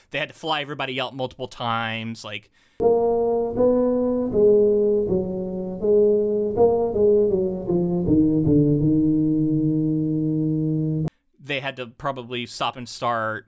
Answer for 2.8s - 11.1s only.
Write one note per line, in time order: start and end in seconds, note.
2.80 3.55 A#3
3.56 4.31 B3
4.32 5.07 G#3
5.08 5.80 F#3
5.80 6.55 G#3
6.56 6.93 A#3
6.93 7.29 G#3
7.29 7.67 F#3
7.68 8.05 F3
8.06 8.44 D#3
8.46 8.80 D3
8.80 11.05 D#3